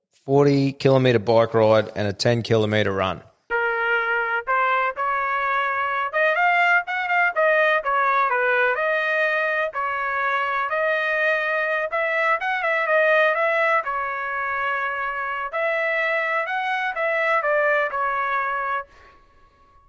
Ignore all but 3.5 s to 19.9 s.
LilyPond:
\new Staff \with { instrumentName = "trumpet" } { \time 4/4 \tempo 4 = 125 ais'2 c''4 cis''4~ | cis''4. dis''8 f''4 fis''8 f''8 | dis''4 cis''4 b'4 dis''4~ | dis''4 cis''2 dis''4~ |
dis''4. e''4 fis''8 e''8 dis''8~ | dis''8 e''4 cis''2~ cis''8~ | cis''4 e''2 fis''4 | e''4 d''4 cis''2 | }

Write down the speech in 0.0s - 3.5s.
40 kilometer bike ride, and a 10 kilometer run.